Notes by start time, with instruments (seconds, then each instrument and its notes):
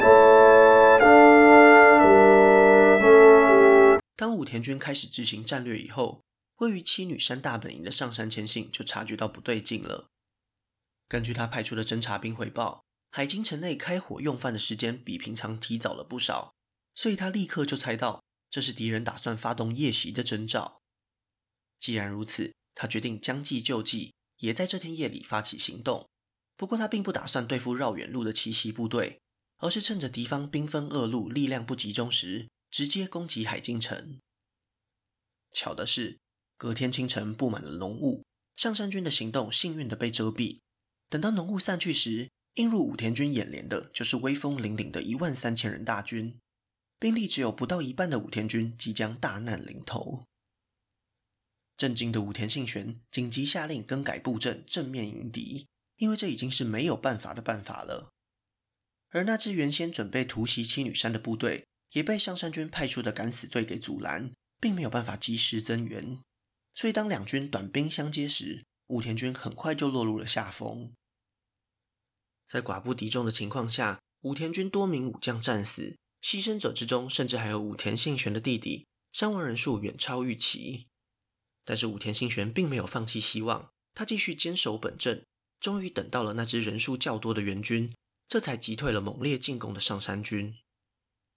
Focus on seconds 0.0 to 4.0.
0.00 tuba A3, trombone E4, horn C#5, trumpet A5
0.99 tuba D4, trombone D4, horn A4, trumpet F5
1.99 tuba G3, horn A#4, trumpet E5
2.99 tuba A3, trombone C#4, horn A4
3.48 horn G4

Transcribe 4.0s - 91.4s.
当武田军开始执行战略以后，位于七女山大本营的上杉谦信就察觉到不对劲了。根据他派出的侦察兵回报。海津城内开火用饭的时间比平常提早了不少，所以他立刻就猜到这是敌人打算发动夜袭的征兆。既然如此，他决定将计就计，也在这天夜里发起行动。不过他并不打算对付绕远路的奇袭部队，而是趁着敌方兵分二路、力量不集中时，直接攻击海津城。巧的是，隔天清晨布满了浓雾，上杉军的行动幸运地被遮蔽。等到浓雾散去时，映入武田军眼帘的就是威风凛凛的一万三千人大军，兵力只有不到一半的武田军即将大难临头。震惊的武田信玄紧急下令更改布阵，正面迎敌，因为这已经是没有办法的办法了。而那支原先准备突袭七女山的部队，也被上杉军派出的敢死队给阻拦，并没有办法及时增援。所以当两军短兵相接时，武田军很快就落入了下风。在寡不敌众的情况下，武田军多名武将战死，牺牲者之中甚至还有武田信玄的弟弟，伤亡人数远超预期。但是武田信玄并没有放弃希望，他继续坚守本阵，终于等到了那支人数较多的援军，这才击退了猛烈进攻的上杉军。